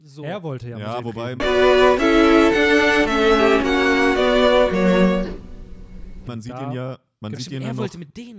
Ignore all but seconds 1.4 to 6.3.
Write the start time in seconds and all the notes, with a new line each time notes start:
1.40 B3 F#4 B4 D5
1.97 C#4 E4 A4 E5
2.52 D4 F#5
3.04 A3 C#4 E5
3.37 G4
3.62 A#3 F#4 F#5
4.15 B3 D5
4.70 F#3 A#3 C#5